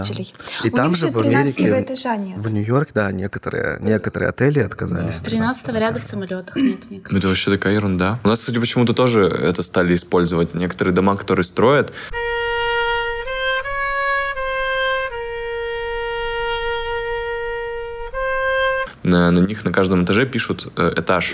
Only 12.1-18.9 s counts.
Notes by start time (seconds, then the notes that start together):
12.12 A#4
13.25 C5
13.63 C#5
14.35 C5
15.10 A#4
18.12 C5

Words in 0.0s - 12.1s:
жителей. И У там же в 13 Америке, в Нью-Йорке, да, некоторые, некоторые отели отказались. С 13 ряда в самолетах нет, мне кажется. Это вообще такая ерунда. У нас, кстати, почему-то тоже это стали использовать. Некоторые дома, которые строят,